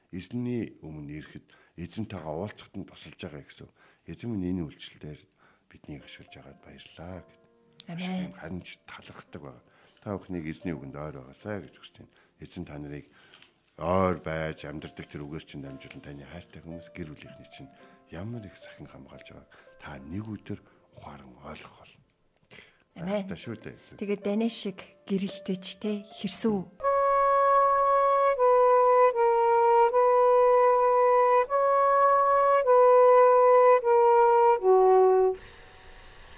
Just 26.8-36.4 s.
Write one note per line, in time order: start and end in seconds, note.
26.80 28.36 C#5
28.36 29.12 B4
29.12 29.90 A#4
29.90 31.46 B4
31.47 32.63 C#5
32.63 33.80 B4
33.81 34.58 A#4
34.58 35.36 F#4